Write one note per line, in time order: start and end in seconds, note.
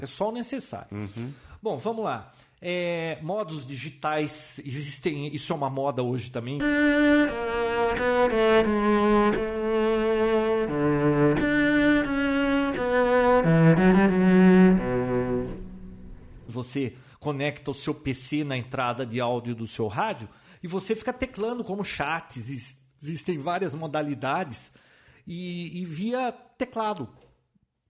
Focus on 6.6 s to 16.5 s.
6.60 7.28 D4
7.28 7.96 A#3
7.98 8.30 B3
8.30 8.64 A3
8.64 9.32 G#3
9.35 10.68 A3
10.68 11.36 D3
11.39 12.05 D4
12.05 12.73 C#4
12.76 13.43 B3
13.43 13.77 E3
13.77 13.94 F#3
13.94 14.09 G3
14.09 14.77 F#3
14.78 15.46 B2